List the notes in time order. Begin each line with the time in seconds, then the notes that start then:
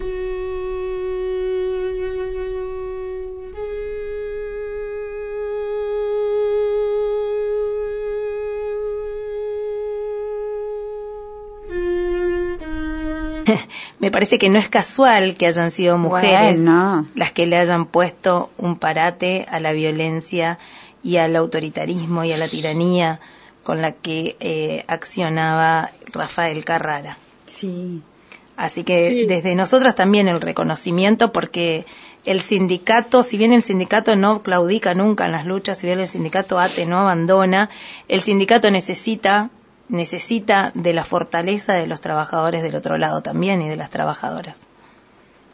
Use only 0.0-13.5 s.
0.00 F#4
3.53 G#4
11.69 F4
12.60 D#4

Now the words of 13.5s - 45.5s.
me parece que no es casual que hayan sido mujeres Bueno. las que le hayan puesto un parate a la violencia y al autoritarismo y a la tiranía con la que eh, accionaba Rafael Carrara. Sí. Así que Sí. desde nosotras también el reconocimiento porque el sindicato, si bien el sindicato no claudica nunca en las luchas, si bien el sindicato ATE no abandona, el sindicato necesita necesita de la fortaleza de los trabajadores del otro lado también y de las trabajadoras.